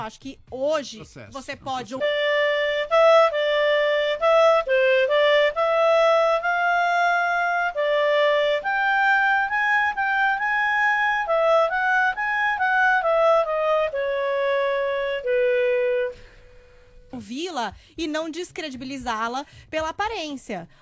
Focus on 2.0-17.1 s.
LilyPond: \new Staff \with { instrumentName = "clarinet" } { \time 4/4 \tempo 4 = 136 d''2 e''4 d''4~ | d''4 e''4 c''4 d''4 | e''2 f''2~ | f''4 d''2 g''4~ |
g''4 gis''4 g''4 gis''4~ | gis''4 e''4 fis''4 gis''4 | fis''4 e''4 dis''4 cis''4~ | cis''2 b'2 | }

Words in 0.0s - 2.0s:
Acho que hoje Processo, você é um pode processo.